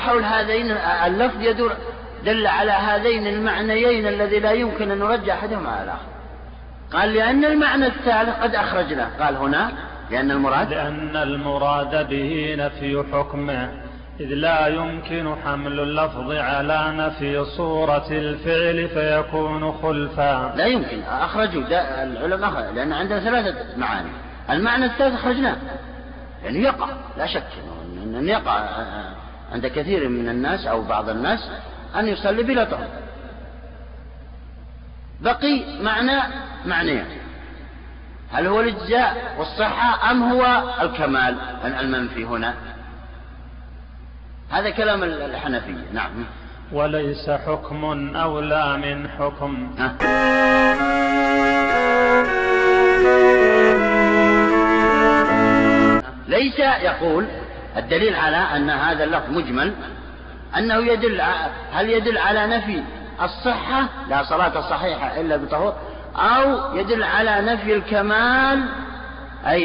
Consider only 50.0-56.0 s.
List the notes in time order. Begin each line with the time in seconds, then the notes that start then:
50.00 C4 G#4 D#5 G#5
50.75 C#4 C#5 F5
51.71 B3
52.25 A#3 F#4 F#5
53.02 B3 B4 D#5
53.39 A3
53.75 G#3 E4 E5
54.49 A3 A4 C#5
54.90 D4
55.25 A2 C#4 E5
55.64 E4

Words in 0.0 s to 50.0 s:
حول هذين اللفظ يدور دل على هذين المعنيين الذي لا يمكن أن نرجع أحدهما على الآخر. قال لأن المعنى الثالث قد أخرجناه. قال هنا لأن المراد لأن المراد به نفي حكمه إذ لا يمكن حمل اللفظ على نفي صورة الفعل فيكون خلفا. لا يمكن. أخرجوا. العلماء لأن عندنا ثلاثة معاني. المعنى الثالث أخرجناه. يعني يقع. لا شك أن يقع عند كثير من الناس أو بعض الناس أن يصلي بلا طهر. بقي معنى معنيين هل هو الإجزاء والصحة أم هو الكمال؟ المنفي هنا؟ هذا كلام الحنفية. نعم. وليس حكم أولى من حكم.